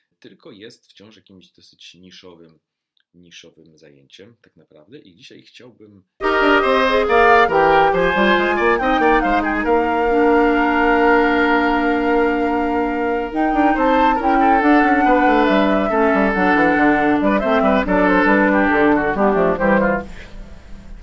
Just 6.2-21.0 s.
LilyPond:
<<
  \new Staff \with { instrumentName = "flute" } { \time 4/4 \tempo 4 = 139 dis''2 f''4 g''4 | gis''2 g''4 f''8 g''16 gis''16 | f''1~ | f''1~ |
f''8 g''4 a''4 g''4 fis''8~ | fis''4. e''2 fis''8~ | fis''4. d''8 e''4 d''8 c''8 | b'4 a'4 g'4 c''4 | }
  \new Staff \with { instrumentName = "oboe" } { \time 4/4 ais'4 c''4 d''4 ais'4 | c''4. d''8 dis''8 d''8 c''8 gis'8 | ais'1~ | ais'1~ |
ais'4. c''4 ais'8 a'4~ | a'8 b'2 a'4.~ | a'4. b'8 c''8 b'8 a'4~ | a'8 g'4 fis'8 d'4 g'8 f'8 | }
  \new Staff \with { instrumentName = "clarinet" } { \time 4/4 g'4. gis'4. g'4~ | g'8 f'4. dis'2~ | dis'4 d'2.~ | d'1~ |
d'8 dis'2 e'4 d'8~ | d'2~ d'8 cis'4 d'8~ | d'2 c'4 d'4~ | d'2 b8 a8 g4 | }
  \new Staff \with { instrumentName = "bassoon" } { \time 4/4 dis'8 d'8 c'4 ais4 e4 | f8 g8 gis8 ais8 c'8 ais8 gis4 | ais1~ | ais1~ |
ais8 dis'8 d'8 c'4 cis'4 d'8 | cis'8 b8 a8 g4 a8 g8 fis8 | e8 d4 g8 a8 g8 fis4 | g4 d4 g8 f8 e4 | }
>>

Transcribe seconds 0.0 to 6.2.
tylko jest wciąż jakimś dosyć niszowym, niszowym zajęciem tak naprawdę i dzisiaj chciałbym,